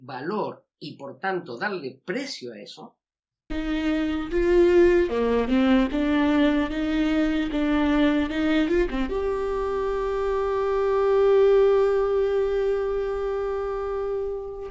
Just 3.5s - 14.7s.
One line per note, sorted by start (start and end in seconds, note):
3.50 4.30 D#4
4.30 5.09 F4
5.09 5.48 A#3
5.48 5.88 C4
5.91 6.70 D4
6.70 7.50 D#4
7.51 8.29 D4
8.29 8.68 D#4
8.68 8.88 F4
8.90 9.09 C4
9.09 14.69 G4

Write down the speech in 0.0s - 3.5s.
valor y por tanto darle precio a eso,